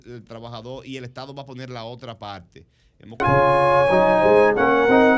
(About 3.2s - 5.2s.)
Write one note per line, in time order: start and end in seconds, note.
3.20 3.90 C#3
3.20 3.85 F4
3.20 4.20 C#5
3.20 4.54 G#5
3.90 4.22 F#3
3.90 4.56 D#4
4.20 4.56 G#3
4.20 4.52 C5
4.55 4.88 A#3
4.55 4.88 C#4
4.55 5.17 A#4
4.55 5.17 F#5
4.88 5.17 C4
4.88 5.17 D#4